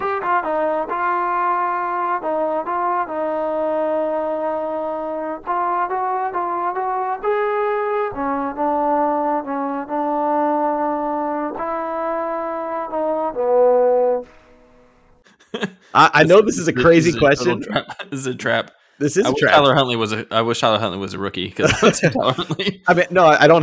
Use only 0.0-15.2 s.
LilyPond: \new Staff \with { instrumentName = "trombone" } { \time 4/4 \tempo 4 = 135 g'8 f'8 dis'4 f'2~ | f'4 dis'4 f'4 dis'4~ | dis'1~ | dis'16 f'4 fis'4 f'4 fis'8.~ |
fis'16 gis'2 cis'4 d'8.~ | d'4~ d'16 cis'4 d'4.~ d'16~ | d'2 e'2~ | e'4 dis'4 b2 | }